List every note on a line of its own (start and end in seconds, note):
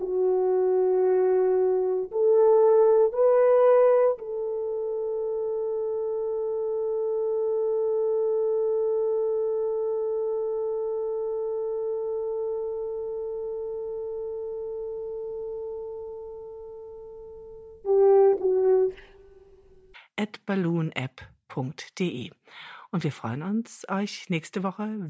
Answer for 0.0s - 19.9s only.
0.00 2.11 F#4
2.11 3.12 A4
3.12 4.18 B4
4.18 17.84 A4
17.84 18.37 G4
18.40 18.92 F#4